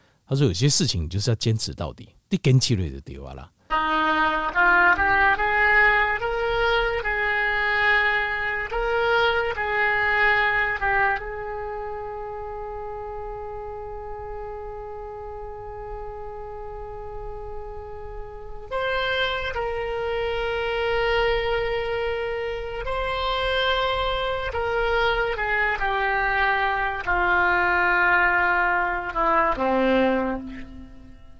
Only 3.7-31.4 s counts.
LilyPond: \new Staff \with { instrumentName = "oboe" } { \time 4/4 \tempo 4 = 72 dis'4 f'8 g'8 gis'4 ais'4 | gis'2 ais'4 gis'4~ | gis'8 g'8 gis'2.~ | gis'1~ |
gis'2 c''4 ais'4~ | ais'2. c''4~ | c''4 ais'4 gis'8 g'4. | f'2~ f'8 e'8 c'4 | }